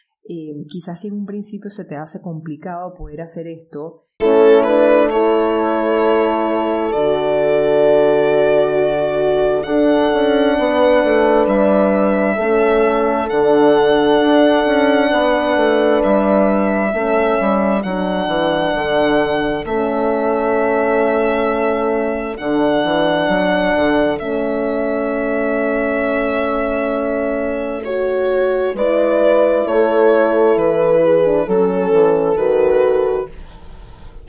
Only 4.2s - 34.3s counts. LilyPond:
<<
  \new Staff \with { instrumentName = "violin" } { \time 4/4 \tempo 4 = 66 a'8 b'8 cis''2 d''4~ | d''2 fis''2 | e''2 fis''2~ | fis''4 e''2 fis''4~ |
fis''4 e''2. | fis''2 e''2~ | e''2 cis''4 d''4 | cis''4 b'4 a'4 b'4 | }
  \new Staff \with { instrumentName = "horn" } { \time 4/4 e'4 a'2.~ | a'4 fis'4 a'4 b'4~ | b'4 a'2. | b'2 a'2~ |
a'1~ | a'1~ | a'2. b'4 | a'4. gis'8 a'2 | }
  \new Staff \with { instrumentName = "horn" } { \time 4/4 cis'8 d'8 e'2 fis'4~ | fis'2 d'2~ | d'4 cis'4 d'2~ | d'2 cis'4 d'4~ |
d'4 cis'2. | d'2 cis'2~ | cis'2 fis'4 e'4~ | e'4.~ e'16 d'16 cis'4 fis'4 | }
  \new Staff \with { instrumentName = "bassoon" } { \time 4/4 a2. d4~ | d2 d'8 cis'8 b8 a8 | g4 a4 d4 d'8 cis'8 | b8 a8 g4 a8 g8 fis8 e8 |
d4 a2. | d8 e8 fis8 d8 a2~ | a2. gis4 | a4 e4 fis8 e8 dis4 | }
>>